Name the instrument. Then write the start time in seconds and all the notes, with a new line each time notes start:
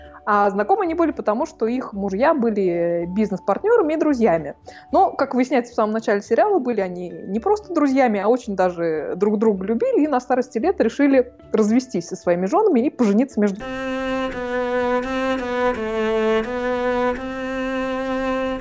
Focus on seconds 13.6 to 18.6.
cello
13.60 C4
14.32 B3
15.03 C4
15.39 B3
15.75 A3
16.44 B3
17.16 C4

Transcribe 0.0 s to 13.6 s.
А знакомы они были потому, что их мужья были бизнес-партнерами и друзьями. Но, как выясняется в самом начале сериала, были они не просто друзьями, а очень даже друг друга любили и на старости лет решили развестись со своими женами и пожениться между